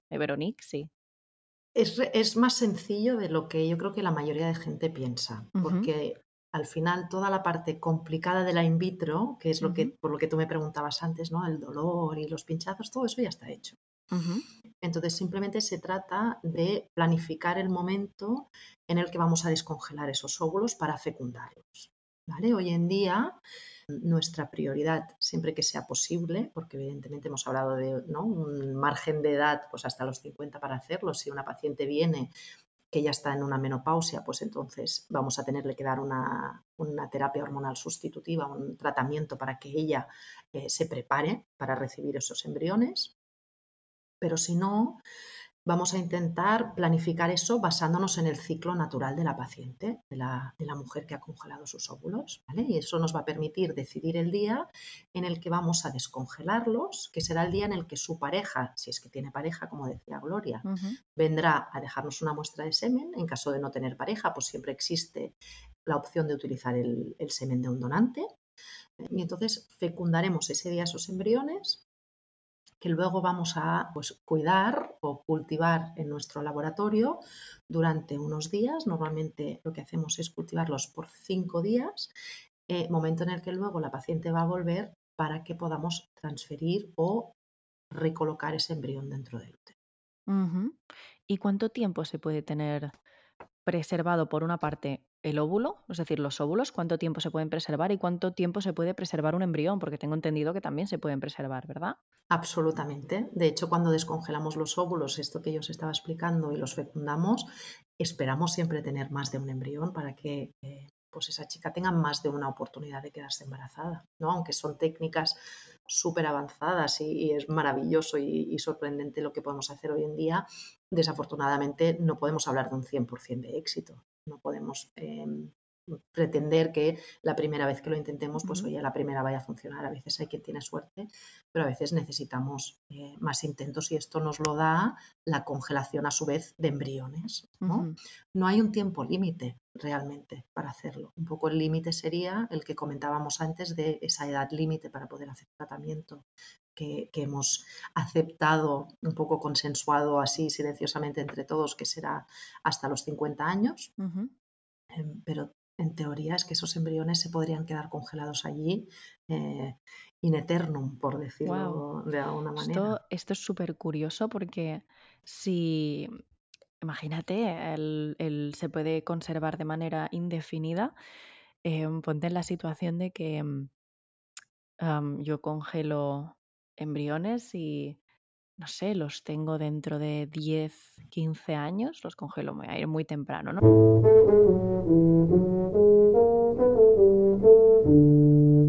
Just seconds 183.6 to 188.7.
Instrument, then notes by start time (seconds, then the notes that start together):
tuba
183.60 A2
184.02 A3
184.26 G#3
184.45 F#3
184.86 E3
185.31 F#3
185.72 G#3
186.13 A#3
186.58 B3
186.75 A3
186.96 G3
187.42 A3
187.85 D3